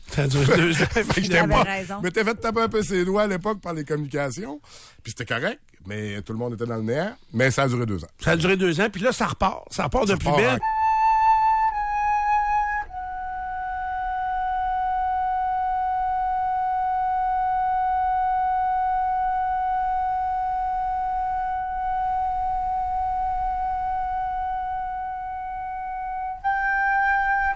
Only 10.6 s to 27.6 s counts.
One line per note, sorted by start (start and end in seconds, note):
10.60 11.71 A5
11.71 12.84 G#5
12.86 26.41 F#5
26.41 27.55 G5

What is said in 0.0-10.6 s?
Ça a duré deux ans. Fait que j'étais pas- raison. Je m'étais fait taper un peu ses doigts à l'époque par les communications. Puis c'était correct, mais tout le monde était dans le néant. Mais ça a duré deux ans. Ça a duré deux ans, puis là, ça repart. Ça repart de plus en belle.